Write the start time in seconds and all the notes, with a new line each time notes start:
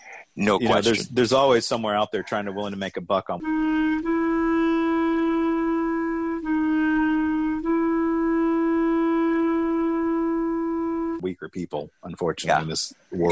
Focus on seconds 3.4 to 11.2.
3.40 D#4
4.02 E4
6.42 D#4
7.61 E4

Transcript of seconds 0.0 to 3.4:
No question. Know, there's there's always somewhere out there trying to willing to make a buck on